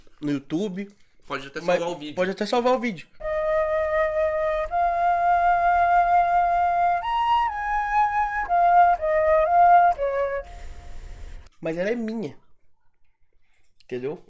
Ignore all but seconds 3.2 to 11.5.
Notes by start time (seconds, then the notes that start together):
3.20 D#5
4.69 F5
7.01 A#5
7.48 G#5
8.47 F5
8.98 D#5
9.45 F5
9.96 C#5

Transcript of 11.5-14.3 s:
Mas ela é minha. Entendeu?